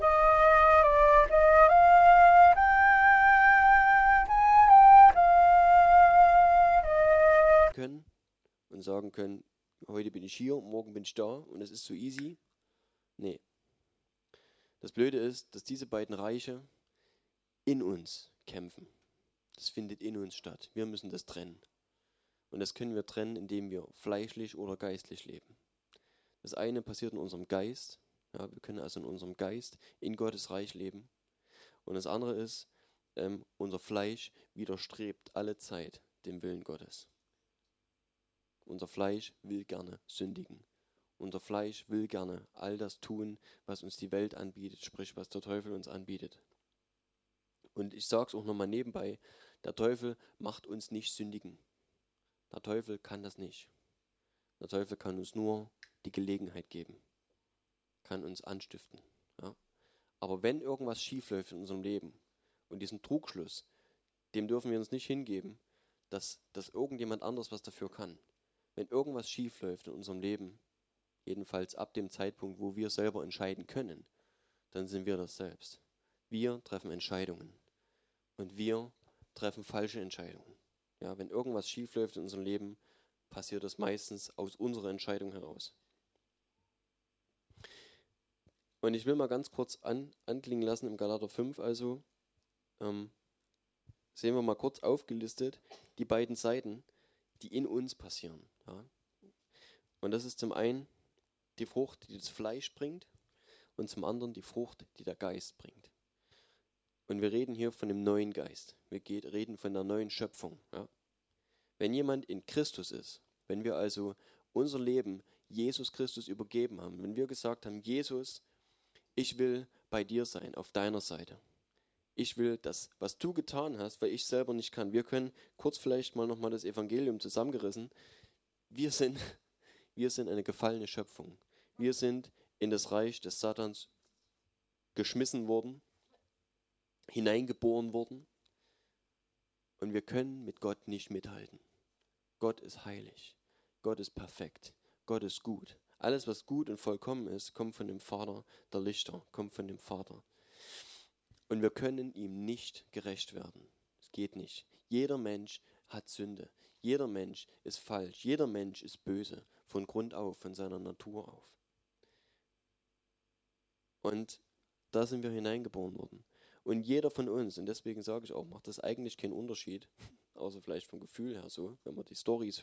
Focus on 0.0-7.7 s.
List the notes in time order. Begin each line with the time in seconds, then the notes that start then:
0.00 D#5
0.83 D5
1.29 D#5
1.68 F5
2.55 G5
4.27 G#5
4.69 G5
5.14 F5
6.83 D#5